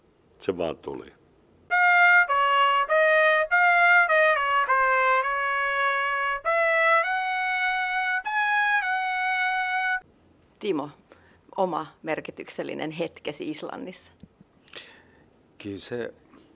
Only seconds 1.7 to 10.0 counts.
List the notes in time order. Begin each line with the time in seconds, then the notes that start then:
1.70 F5
2.28 C#5
2.88 D#5
3.50 F5
4.08 D#5
4.35 C#5
4.67 C5
5.22 C#5
6.44 E5
7.03 F#5
8.24 G#5
8.82 F#5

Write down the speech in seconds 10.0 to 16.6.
Timo, oma merkityksellinen hetkesi Islannissa? Kyllä se,